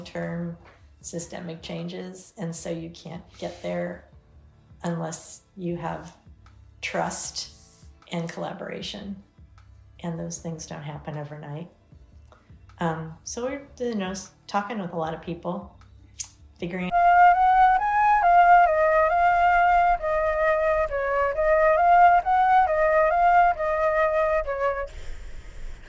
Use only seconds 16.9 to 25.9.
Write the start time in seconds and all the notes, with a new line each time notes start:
16.90 F5
17.33 F#5
17.78 G#5
18.22 F5
18.66 D#5
19.09 F5
19.99 D#5
20.89 C#5
21.34 D#5
21.76 F5
22.23 F#5
22.67 D#5
23.10 F5
23.55 D#5
24.44 C#5